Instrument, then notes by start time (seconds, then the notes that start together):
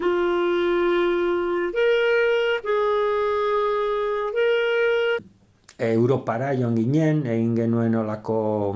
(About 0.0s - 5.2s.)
clarinet
0.00 F4
1.73 A#4
2.63 G#4
4.33 A#4